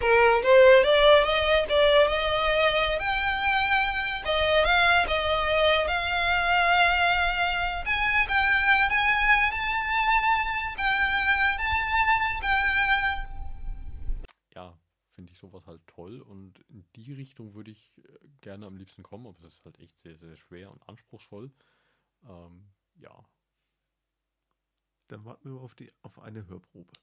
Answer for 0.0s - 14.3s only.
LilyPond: \new Staff \with { instrumentName = "violin" } { \time 4/4 \tempo 4 = 145 ais'4 c''4 d''4 dis''4 | d''4 dis''2~ dis''16 g''8.~ | g''2~ g''16 dis''4 f''8.~ | f''16 dis''2 f''4.~ f''16~ |
f''2. gis''4 | g''4. gis''4. a''4~ | a''2 g''2 | a''2 g''2 | }